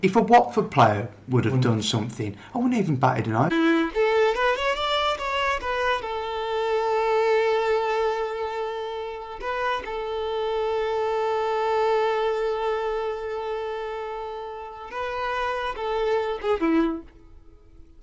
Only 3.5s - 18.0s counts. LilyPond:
\new Staff \with { instrumentName = "violin" } { \time 4/4 \tempo 4 = 142 e'4 a'4 b'8 cis''8 d''4 | cis''4 b'4 a'2~ | a'1~ | a'2 b'4 a'4~ |
a'1~ | a'1~ | a'2. b'4~ | b'4 a'4. gis'8 e'4 | }